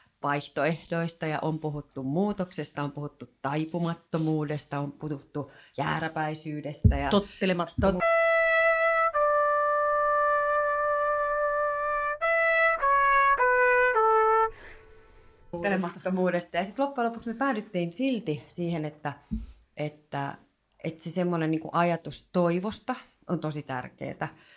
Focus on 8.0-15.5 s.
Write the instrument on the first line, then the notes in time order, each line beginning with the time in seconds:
trumpet
8.00 E5
9.13 D5
12.20 E5
12.80 C#5
13.38 B4
13.94 A4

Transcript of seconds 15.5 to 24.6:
tottelemattomuudesta. Ja sitten loppujen lopuksi me päädyttiin silti siihen, että, että, että se semmoinen niin ajatus toivosta on tosi tärkeää.